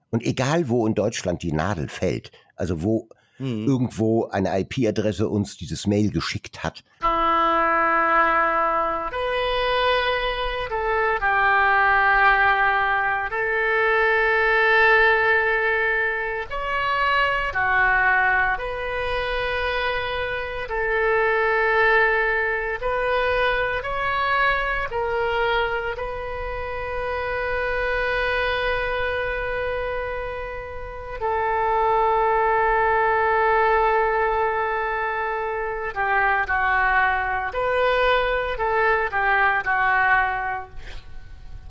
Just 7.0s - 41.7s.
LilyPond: \new Staff \with { instrumentName = "oboe" } { \time 4/4 \tempo 4 = 57 e'2 b'4. a'8 | g'2 a'2~ | a'4 cis''4 fis'4 b'4~ | b'4 a'2 b'4 |
cis''4 ais'4 b'2~ | b'2. a'4~ | a'2.~ a'8 g'8 | fis'4 b'4 a'8 g'8 fis'4 | }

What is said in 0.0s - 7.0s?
Und egal wo in Deutschland die Nadel fällt, also wo mhm. irgendwo eine IP-Adresse uns dieses Mail geschickt hat,